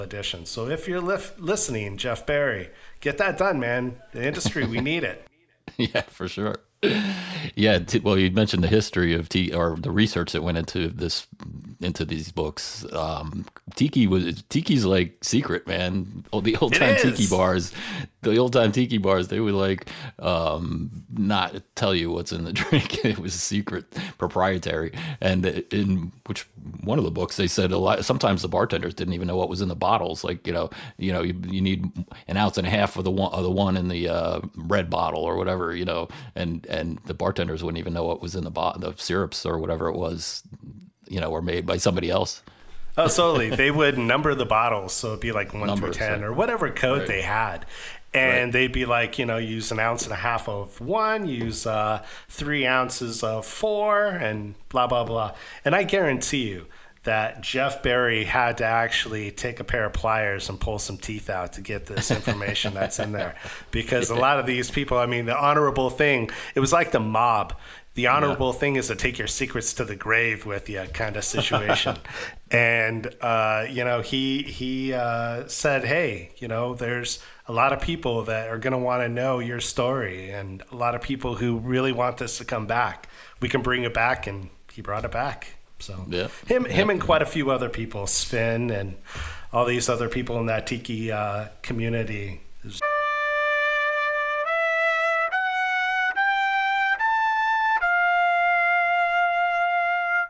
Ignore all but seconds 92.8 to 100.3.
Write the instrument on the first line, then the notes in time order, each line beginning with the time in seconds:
trumpet
92.81 D5
94.45 E5
95.31 F#5
96.15 G5
96.98 A5
97.80 F5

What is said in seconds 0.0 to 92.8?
edition. So if you're lif- listening, Jeff Berry, get that done, man. The industry, we need it. yeah, for sure. Yeah, t- well, you mentioned the history of tea or the research that went into this into these books. Um, tiki was tiki's like secret, man. Oh, the old time tiki bars, the old time tiki bars, they would like um, not tell you what's in the drink. it was secret, proprietary, and in which one of the books they said a lot. Sometimes the bartenders didn't even know what was in the bottles. Like you know, you know, you, you need an ounce and a half of the one of the one in the uh, red bottle or whatever, you know, and and the bartenders wouldn't even know what was in the bot the syrups or whatever it was, you know, were made by somebody else. Oh, totally. they would number the bottles, so it'd be like one Numbers, through ten right. or whatever code Right. they had, and Right. they'd be like, you know, use an ounce and a half of one, use uh, three ounces of four, and blah blah blah. And I guarantee you that Jeff Berry had to actually take a pair of pliers and pull some teeth out to get this information that's in there, because a lot of these people, I mean, the honorable thing, it was like the mob. The honorable thing is to take your secrets to the grave with you, kind of situation. and uh, you know, he he uh, said, "Hey, you know, there's a lot of people that are going to want to know your story, and a lot of people who really want this to come back. We can bring it back." And he brought it back. So Yeah. him him and quite a few other people, Spin and all these other people in that tiki uh, community, has